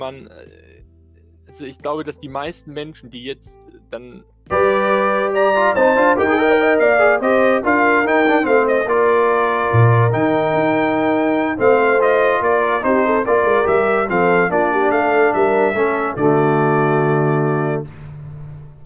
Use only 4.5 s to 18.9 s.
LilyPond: <<
  \new Staff \with { instrumentName = "trumpet" } { \time 4/4 \tempo 4 = 144 d''2 ais''4 a''4 | g''4. f''4 dis''4 f''8~ | f''8 g''4 f''8 dis''8 d''4.~ | d''4. g''2~ g''8~ |
g''4 f''4 dis''4 d''4 | c''4 d''4 e''4 f''4 | d''4 f''4 e''2 | d''1 | }
  \new Staff \with { instrumentName = "horn" } { \time 4/4 b'2 d''4 c''4 | ais'8 dis''16 ais'16 dis''8 d''4 c''4 ais'8~ | ais'4. c''4 ais'4.~ | ais'1~ |
ais'4 c''2 ais'4 | g'8 a'8 ais'2 a'4 | f'8 g'8 a'4 ais'4 a'4 | fis'1 | }
  \new Staff \with { instrumentName = "trombone" } { \time 4/4 g'2~ g'8 f'8 dis'8 f'8 | g'16 gis'16 ais'4. gis'8 g'4 f'8~ | f'8 dis'8 d'8 c'4 f'4.~ | f'4. dis'2~ dis'8~ |
dis'4 c'4 f'2 | dis'4 f'4 g'4 c'4 | d'2. cis'4 | a1 | }
  \new Staff \with { instrumentName = "tuba" } { \time 4/4 g2. c'8 d'8 | dis'4. ais4 c'4 d'8~ | d'8 dis'4 a4 ais4.~ | ais8 ais,4 dis4 dis'4.~ |
dis'4 a2 ais4 | c'4 ais8 gis8 g4 f4 | ais4 a4 g4 a4 | d1 | }
>>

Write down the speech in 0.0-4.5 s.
man, äh, also ich glaube, dass die meisten Menschen, die jetzt dann